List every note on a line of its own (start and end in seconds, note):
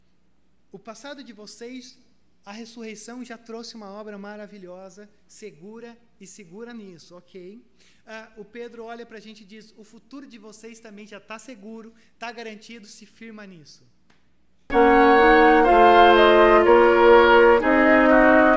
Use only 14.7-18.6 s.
14.70 15.69 A#3
14.70 15.18 C#4
14.70 15.63 C#5
14.70 15.66 F#5
15.18 15.65 D#4
15.63 17.58 F4
15.63 16.60 C5
15.63 16.14 F5
15.70 16.65 A3
16.15 16.63 D#5
16.64 17.62 A#3
16.64 17.60 A#4
16.64 17.61 C#5
17.59 18.57 C4
17.59 18.55 D#4
17.59 18.09 G#4
17.59 18.57 D#5
18.09 18.57 F#4